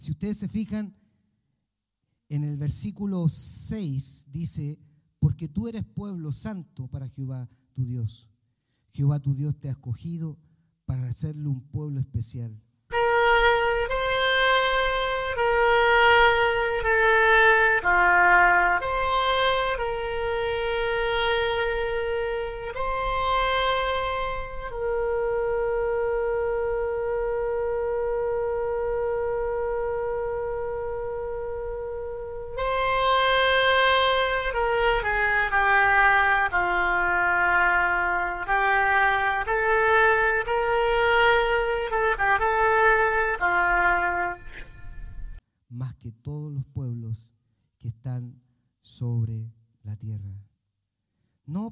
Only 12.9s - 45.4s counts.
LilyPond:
\new Staff \with { instrumentName = "oboe" } { \time 4/4 \tempo 4 = 61 ais'4 c''4. ais'4. | a'4 f'4 c''4 ais'4~ | ais'2 c''2 | ais'1~ |
ais'1 | c''2 ais'8 gis'8 g'4 | f'2 g'4 a'4 | ais'4. a'16 g'16 a'4 f'4 | }